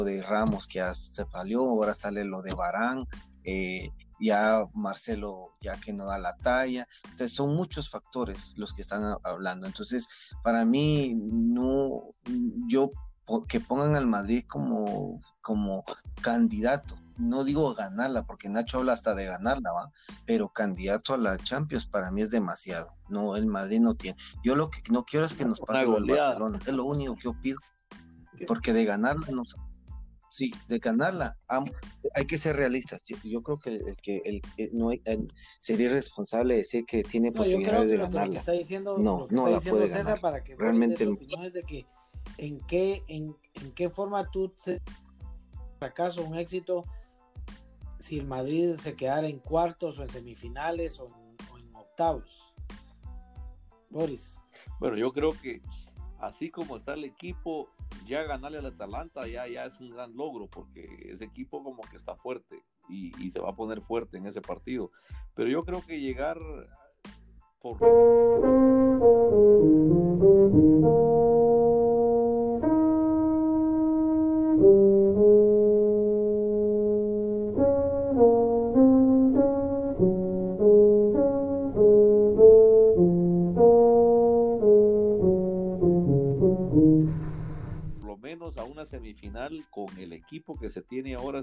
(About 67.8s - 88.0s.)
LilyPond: \new Staff \with { instrumentName = "tuba" } { \time 4/4 \tempo 4 = 100 ais4 c'4 ais8 gis8 dis8 f8 | g8 dis8 ais2. | dis'2.~ dis'16 g8.~ | g16 gis2.~ gis8.~ |
gis16 cis'4 ais4 c'4 cis'8.~ | cis'16 fis4 gis4 cis'4 gis8.~ | gis16 a4 f4 ais4.~ ais16 | gis4 fis4 f8 cis8 fis8 dis8 | }